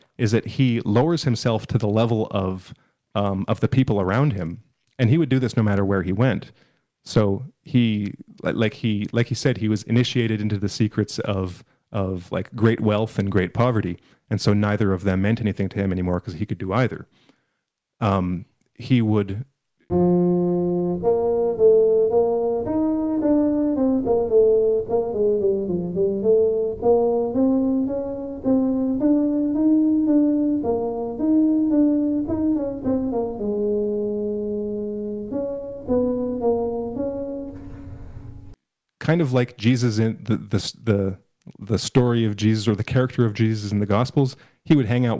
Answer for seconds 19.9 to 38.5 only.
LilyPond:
\new Staff \with { instrumentName = "tuba" } { \time 4/4 \tempo 4 = 109 f2 ais4 a4 | ais4 dis'4 d'4 c'8 ais8 | a4 ais8 gis8 g8 f8 g8 a8~ | a8 ais4 c'4 cis'4 c'8~ |
c'8 d'4 dis'4 d'4 ais8~ | ais8 dis'4 d'4 dis'8 cis'8 c'8 | ais8 gis2.~ gis8 | cis'4 b4 ais4 cis'4 | }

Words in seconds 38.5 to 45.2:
kind of like Jesus in the, the the the story of Jesus or the character of Jesus in the Gospels. He would hang out